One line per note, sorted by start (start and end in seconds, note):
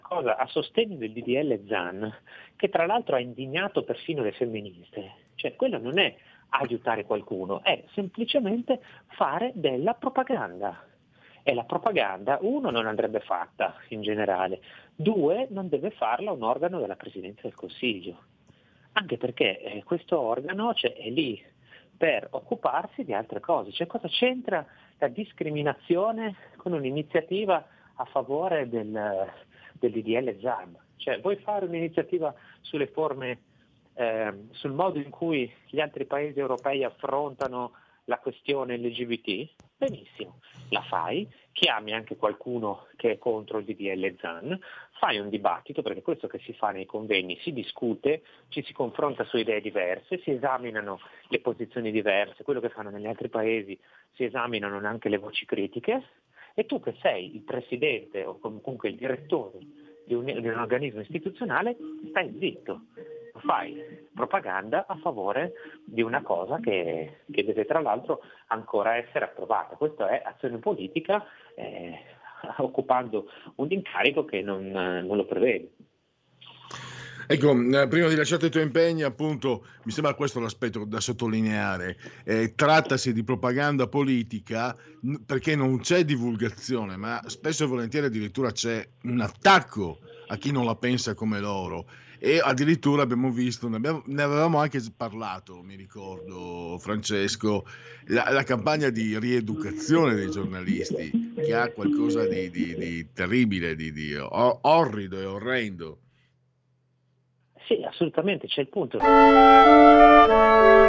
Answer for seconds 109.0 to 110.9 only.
109.00 109.63 C#4
109.00 110.59 A4
109.00 109.97 E5
109.00 109.31 A5
109.34 109.64 G5
109.63 110.25 D4
109.63 110.26 F5
109.98 110.28 D5
110.26 110.88 A3
110.26 110.88 C#5
110.26 110.88 E5
110.59 110.88 G4